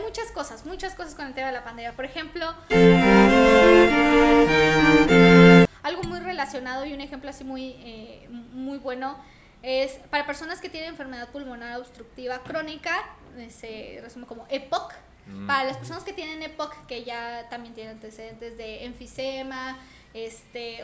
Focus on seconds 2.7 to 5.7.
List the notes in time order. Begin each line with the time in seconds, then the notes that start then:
2.70 F3 C4 A4 F5
3.00 G3 A#4
3.28 A3 C5
3.61 F4
3.88 A#3 D4 A#4
4.46 D#3 D#4 G5
4.81 D4
5.07 F3 C4 A4 F5